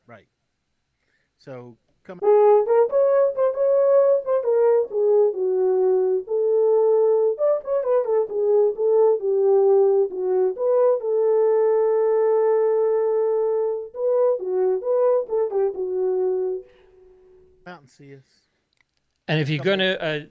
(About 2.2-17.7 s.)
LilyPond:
\new Staff \with { instrumentName = "horn" } { \time 4/4 \tempo 4 = 133 gis'4 ais'8 cis''4 c''8 cis''4~ | cis''8 c''8 ais'4 gis'4 fis'4~ | fis'4 a'2~ a'8 d''8 | cis''8 b'8 a'8 gis'4 a'4 g'8~ |
g'4. fis'4 b'4 a'8~ | a'1~ | a'2 b'4 fis'4 | b'4 a'8 g'8 fis'2 | }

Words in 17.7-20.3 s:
out and see us. And if you're gonna, uh,